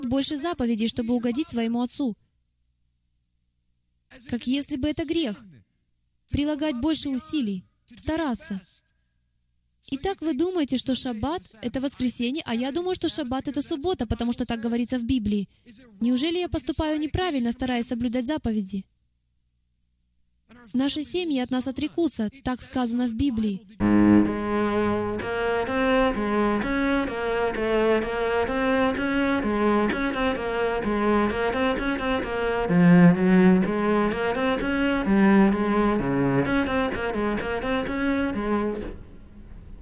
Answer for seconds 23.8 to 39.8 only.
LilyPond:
\new Staff \with { instrumentName = "cello" } { \time 4/4 \tempo 4 = 128 gis,4 gis2 ais4 | c'4 gis4 cis'4 ais4 | a4 ais4 c'4 cis'4 | gis4 cis'8 c'8 ais4 gis4 |
ais8 c'8 cis'8 c'8 ais4 f4 | fis4 gis4 ais8 c'8 cis'4 | g4 gis4 cis4 cis'8 c'8 | ais8 gis8 ais8 c'8 cis'4 gis4 | }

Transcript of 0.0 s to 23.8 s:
больше заповедей, чтобы угодить своему отцу. Как если бы это грех. Прилагать больше усилий стараться. Итак, вы думаете, что шаббат— это воскресенье, а я думаю, что шаббат— это суббота, потому что так говорится в Библии. Неужели я поступаю неправильно, стараясь соблюдать заповеди? Наши семьи от нас отрекутся, так сказано в Библии.